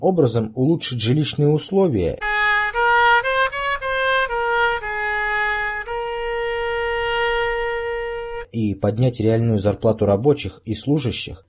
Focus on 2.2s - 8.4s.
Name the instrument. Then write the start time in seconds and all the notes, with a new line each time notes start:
oboe
2.20 G#4
2.73 A#4
3.23 C5
3.51 C#5
3.81 C5
4.28 A#4
4.81 G#4
5.86 A#4